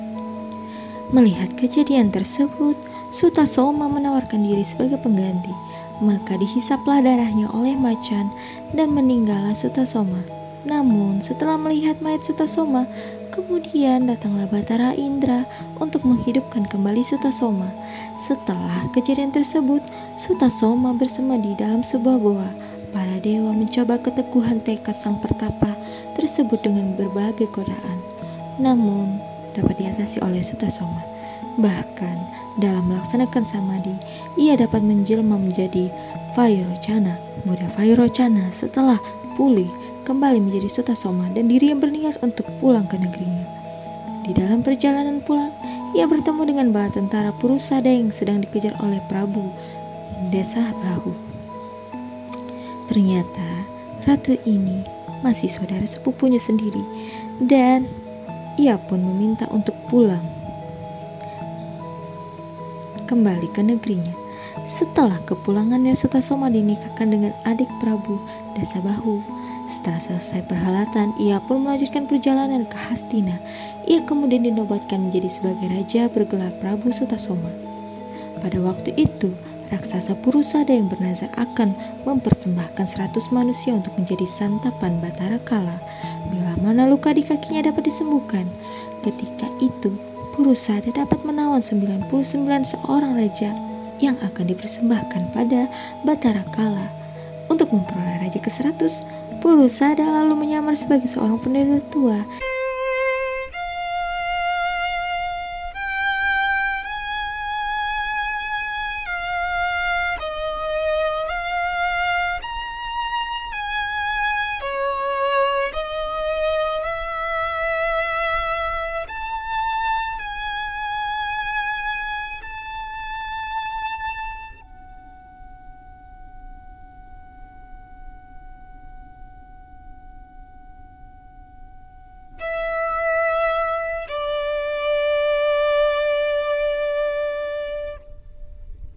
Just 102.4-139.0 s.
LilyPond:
\new Staff \with { instrumentName = "violin" } { \time 4/4 \tempo 4 = 54 c''4 f''2 g''4 | gis''2 f''4 dis''4 | f''4 ais''4 gis''4 cis''4 | dis''4 e''2 a''4 |
gis''2 a''2 | fis''1~ | fis''2. e''4~ | e''8 d''2.~ d''8 | }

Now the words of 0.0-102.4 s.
Melihat kejadian tersebut, Sutasoma menawarkan diri sebagai pengganti. Maka dihisaplah darahnya oleh macan dan meninggallah Sutasoma. Namun setelah melihat mayat Sutasoma, kemudian datanglah Batara Indra untuk menghidupkan kembali Sutasoma. Setelah kejadian tersebut, Sutasoma bersemedi dalam sebuah goa. Para dewa mencoba keteguhan tekad sang pertapa tersebut dengan berbagai godaan. namun dapat diatasi oleh Sutasoma. Bahkan dalam melaksanakan samadhi, ia dapat menjelma menjadi Vairocana, muda Vairocana setelah pulih kembali menjadi Sutasoma dan dirinya berniat untuk pulang ke negerinya. Di dalam perjalanan pulang, ia bertemu dengan bala tentara Purusada yang sedang dikejar oleh Prabu Desa Bahu. Ternyata ratu ini masih saudara sepupunya sendiri dan ia pun meminta untuk pulang kembali ke negerinya. Setelah kepulangannya Sutasoma dinikahkan dengan adik Prabu Dasabahu setelah selesai perhelatan, ia pun melanjutkan perjalanan ke Hastina. Ia kemudian dinobatkan menjadi sebagai raja bergelar Prabu Sutasoma. Pada waktu itu, raksasa Purusada yang bernazar akan mempersembahkan seratus manusia untuk menjadi santapan Batara Kala bila mana luka di kakinya dapat disembuhkan. Ketika itu, Purusada dapat menawan 99 seorang raja yang akan dipersembahkan pada Batara Kala untuk memperoleh raja ke-100 Purusada lalu menyamar sebagai seorang pendeta tua